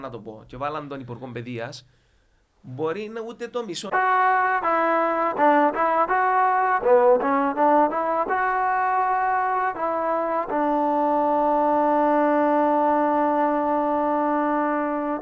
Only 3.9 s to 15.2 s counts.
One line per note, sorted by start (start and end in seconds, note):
3.92 4.62 F#4
4.62 5.35 E4
5.37 5.73 D4
5.74 6.08 E4
6.08 6.81 F#4
6.83 7.19 B3
7.21 7.55 C#4
7.55 7.90 D4
7.90 8.26 E4
8.28 9.75 F#4
9.75 10.48 E4
10.49 15.21 D4